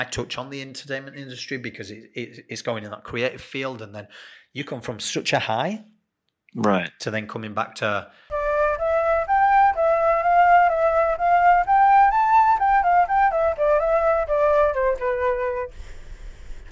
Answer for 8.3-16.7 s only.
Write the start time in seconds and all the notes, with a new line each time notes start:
8.30 D5
8.78 E5
9.27 G5
9.75 E5
10.22 F5
10.69 E5
11.17 F5
11.66 G5
12.10 A5
12.59 G5
12.83 F5
13.07 G5
13.31 E5
13.57 D5
13.79 E5
14.27 D5
14.73 C5
14.99 B4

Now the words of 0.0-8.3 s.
touch on the entertainment industry because it, it, it's going in that creative field, and then you come from such a high Right. to then coming back to,